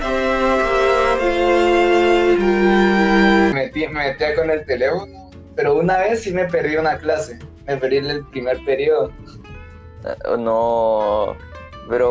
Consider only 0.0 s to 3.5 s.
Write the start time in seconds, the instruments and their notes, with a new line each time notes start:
0.00 cello C4, viola G4, violin C5 E5
0.61 cello A#3
1.17 cello A3, viola F4, violin F5
2.37 cello G3, violin A#4 G5
2.97 viola E4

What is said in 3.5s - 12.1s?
metí, me metía con el teléfono, pero una vez sí me perdí una clase, me perdí el primer periodo. no, pero